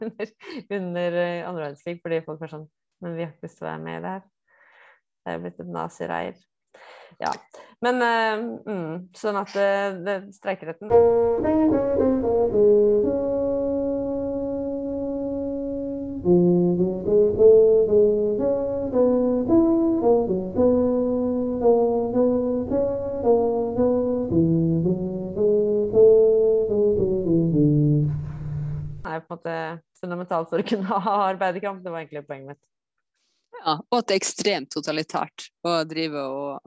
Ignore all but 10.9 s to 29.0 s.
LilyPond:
\new Staff \with { instrumentName = "tuba" } { \time 4/4 \tempo 4 = 112 ais4 dis'8 cis'8 c'8 ais8 gis4 | cis'1~ | cis'2 f4 fis8 gis8 | a4 gis4 cis'4 b4 |
e'4 ais8 fis8 b2 | ais4 b4 cis'4 ais4 | b4 e4 fis4 gis4 | a4. gis8 fis8 e8 d4 | }